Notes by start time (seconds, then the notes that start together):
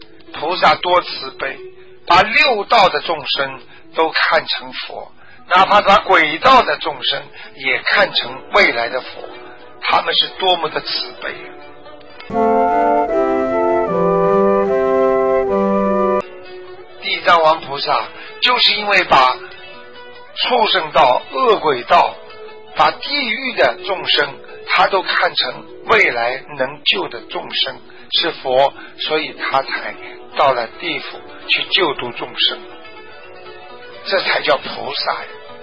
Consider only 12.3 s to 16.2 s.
12.30 A3 C4 A4 F5
12.69 B3 D4
13.06 E4 G4 E5
13.12 C4
13.47 F4 A4
13.86 F3 G4 B4 D5
14.27 G3
14.66 C4 C5 E5
15.45 G3 B4 D5
15.85 F#4